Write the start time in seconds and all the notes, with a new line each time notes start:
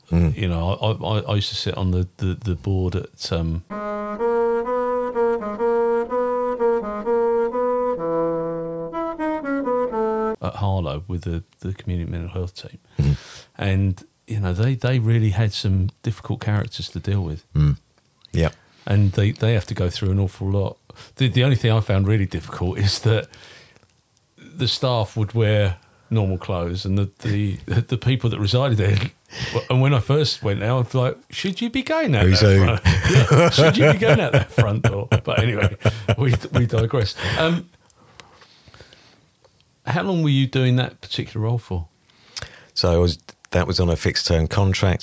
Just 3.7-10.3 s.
3.70 G#3
4.18 A#3
4.64 B3
5.14 A#3
5.39 G#3
5.57 A#3
6.09 B3
6.58 A#3
6.81 G#3
7.04 A#3
7.50 B3
7.96 E3
8.91 E4
9.18 D#4
9.42 C#4
9.63 B3
9.91 A3